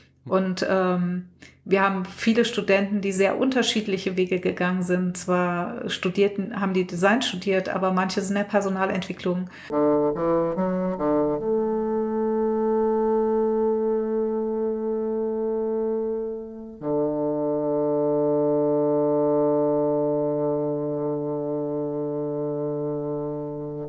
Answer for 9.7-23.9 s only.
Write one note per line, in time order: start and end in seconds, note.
9.70 10.12 D3
10.15 10.55 E3
10.55 10.97 F#3
10.97 11.39 D3
11.39 16.80 A3
16.80 23.88 D3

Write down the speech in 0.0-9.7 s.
Und ähm, wir haben viele Studenten, die sehr unterschiedliche Wege gegangen sind. Zwar studierten, haben die Design studiert, aber manche sind in der Personalentwicklung